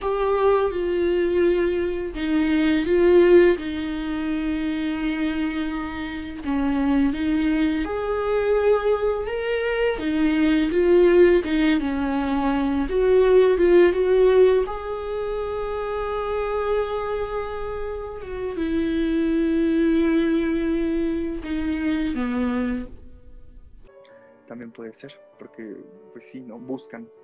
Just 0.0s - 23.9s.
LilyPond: \new Staff \with { instrumentName = "viola" } { \time 4/4 \tempo 4 = 84 g'4 f'2 dis'4 | f'4 dis'2.~ | dis'4 cis'4 dis'4 gis'4~ | gis'4 ais'4 dis'4 f'4 |
dis'8 cis'4. fis'4 f'8 fis'8~ | fis'8 gis'2.~ gis'8~ | gis'4. fis'8 e'2~ | e'2 dis'4 b4 | }